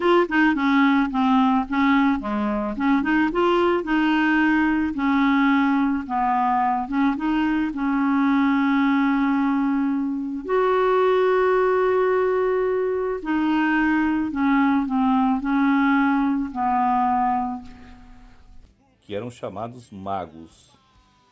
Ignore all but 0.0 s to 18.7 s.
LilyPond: \new Staff \with { instrumentName = "clarinet" } { \time 4/4 \tempo 4 = 109 f'8 dis'8 cis'4 c'4 cis'4 | gis4 cis'8 dis'8 f'4 dis'4~ | dis'4 cis'2 b4~ | b8 cis'8 dis'4 cis'2~ |
cis'2. fis'4~ | fis'1 | dis'2 cis'4 c'4 | cis'2 b2 | }